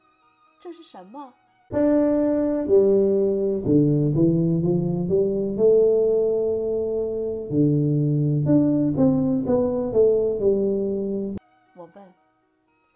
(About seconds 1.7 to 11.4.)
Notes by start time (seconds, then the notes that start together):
1.72 D4
2.67 G3
3.65 D3
4.15 E3
4.62 F3
5.09 G3
5.57 A3
7.49 D3
8.45 D4
8.96 C4
9.46 B3
9.93 A3
10.39 G3